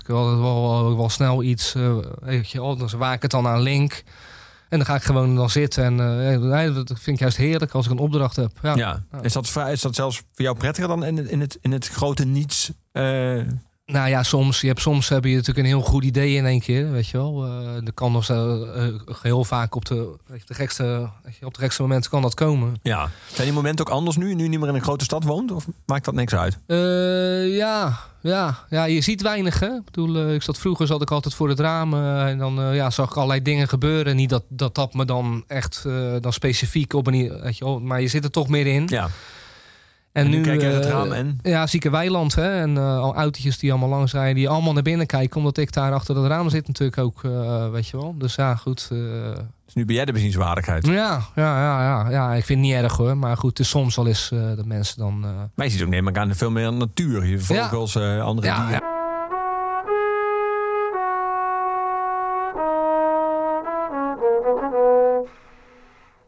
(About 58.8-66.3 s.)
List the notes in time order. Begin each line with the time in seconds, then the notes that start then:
58.80 E4
59.30 F#4
59.86 G#4
60.93 F#4
62.57 D#4
63.63 E4
63.90 C#4
64.17 A#3
64.41 B3
64.60 C#4
64.69 B3